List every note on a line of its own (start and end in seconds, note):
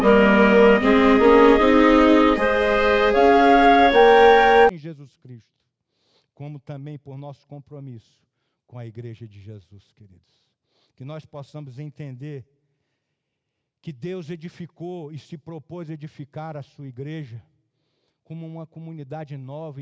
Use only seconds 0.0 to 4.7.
0.00 0.79 G3
0.00 0.81 A#3
0.00 0.80 A#4
0.00 3.12 D#5
0.81 1.19 G#3
0.81 1.20 C4
0.81 2.37 G#4
1.19 1.57 A#3
1.19 1.60 C#4
1.59 2.36 C4
1.59 2.35 D#4
2.35 3.14 G#3
2.35 3.91 G#4
2.35 3.13 C5
3.13 3.92 C#4
3.13 4.69 C#5
3.13 3.91 F5
3.92 4.69 A#3
3.92 4.69 A#4
3.92 4.69 G5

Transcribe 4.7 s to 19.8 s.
em Jesus Cristo, como também por nosso compromisso com a igreja de Jesus, queridos. Que nós possamos entender que Deus edificou e se propôs edificar a sua igreja como uma comunidade nova